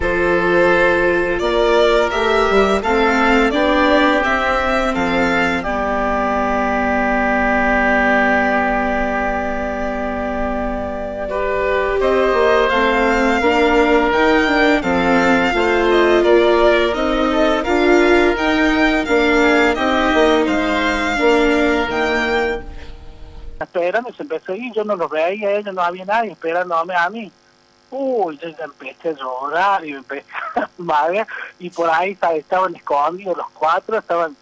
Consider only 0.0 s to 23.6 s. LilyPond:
<<
  \new Staff \with { instrumentName = "violin" } { \time 4/4 \tempo 4 = 85 c''2 d''4 e''4 | f''4 d''4 e''4 f''4 | d''1~ | d''1~ |
d''4 dis''4 f''2 | g''4 f''4. dis''8 d''4 | dis''4 f''4 g''4 f''4 | dis''4 f''2 g''4 | }
  \new Staff \with { instrumentName = "oboe" } { \time 4/4 a'2 ais'2 | a'4 g'2 a'4 | g'1~ | g'1 |
b'4 c''2 ais'4~ | ais'4 a'4 c''4 ais'4~ | ais'8 a'8 ais'2~ ais'8 gis'8 | g'4 c''4 ais'2 | }
  \new Staff \with { instrumentName = "viola" } { \time 4/4 f'2. g'4 | c'4 d'4 c'2 | b1~ | b1 |
g'2 c'4 d'4 | dis'8 d'8 c'4 f'2 | dis'4 f'4 dis'4 d'4 | dis'2 d'4 ais4 | }
  \new Staff \with { instrumentName = "bassoon" } { \time 4/4 f2 ais4 a8 g8 | a4 b4 c'4 f4 | g1~ | g1~ |
g4 c'8 ais8 a4 ais4 | dis4 f4 a4 ais4 | c'4 d'4 dis'4 ais4 | c'8 ais8 gis4 ais4 dis4 | }
>>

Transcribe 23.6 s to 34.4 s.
esperando y se empezó a ir, yo no los veía, ellos no había nadie esperándome a mí. Uy, yo ya empecé a llorar y me empecé a marear y por ahí ¿sabes? estaban escondidos los cuatro, estaban